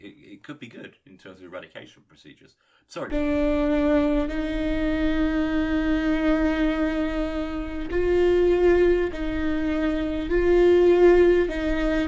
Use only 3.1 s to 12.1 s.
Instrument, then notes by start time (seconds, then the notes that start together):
viola
3.10 D4
4.28 D#4
7.90 F4
9.12 D#4
10.29 F4
11.48 D#4